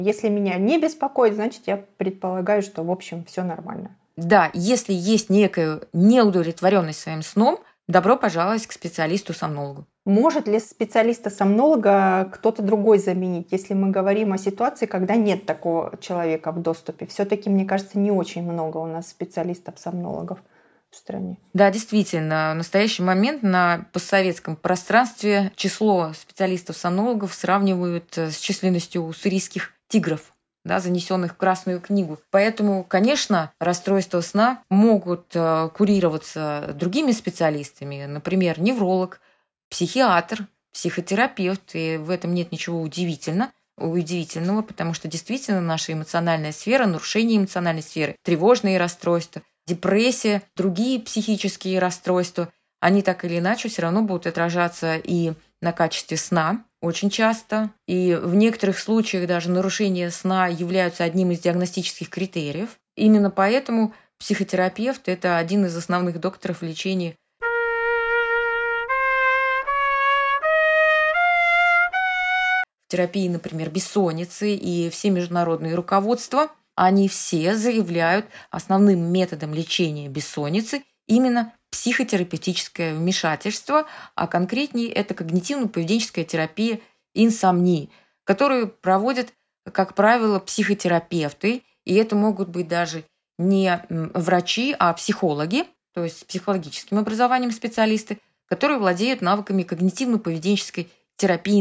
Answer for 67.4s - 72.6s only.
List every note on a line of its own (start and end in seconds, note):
67.41 68.88 A#4
68.88 69.63 C5
69.66 70.41 C#5
70.42 71.13 D#5
71.13 71.88 F5
71.92 72.64 F#5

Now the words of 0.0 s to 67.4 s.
Если меня не беспокоит, значит, я предполагаю, что, в общем, все нормально. Да, если есть некая неудовлетворенность своим сном, добро пожаловать к специалисту-сомнологу. Может ли специалиста-сомнолога кто-то другой заменить, если мы говорим о ситуации, когда нет такого человека в доступе? Все-таки, мне кажется, не очень много у нас специалистов-сомнологов в стране. Да, действительно, в настоящий момент на постсоветском пространстве число специалистов-сонологов сравнивают э, с численностью уссурийских тигров да, занесенных в Красную книгу. Поэтому, конечно, расстройства сна могут э, курироваться другими специалистами, например, невролог, психиатр, психотерапевт, и в этом нет ничего удивительного удивительного, потому что действительно наша эмоциональная сфера, нарушение эмоциональной сферы, тревожные расстройства, депрессия, другие психические расстройства, они так или иначе все равно будут отражаться и на качестве сна очень часто. И в некоторых случаях даже нарушения сна являются одним из диагностических критериев. Именно поэтому психотерапевт– это один из основных докторов лечения